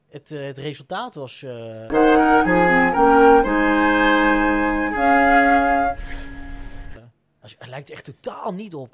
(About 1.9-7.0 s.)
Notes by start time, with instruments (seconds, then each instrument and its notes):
1.90 bassoon D#3, clarinet D#4, oboe C5, flute F#5
2.18 oboe A#4
2.43 bassoon F3, oboe G#4, flute G#5
2.66 clarinet C4
2.92 bassoon A#3, clarinet C#4, oboe A#4, flute G5
3.43 bassoon G#3, clarinet D#4, oboe C5, flute G#5
4.91 clarinet C#4, bassoon C#4, oboe G#4, flute F5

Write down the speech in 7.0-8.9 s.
als- het lijkt echt totaal niet op.